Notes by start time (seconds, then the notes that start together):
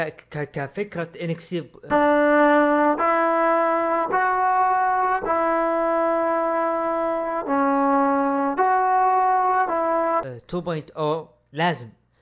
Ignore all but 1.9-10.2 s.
1.90 D4
2.98 E4
4.11 F#4
5.25 E4
7.46 C#4
8.57 F#4
9.68 E4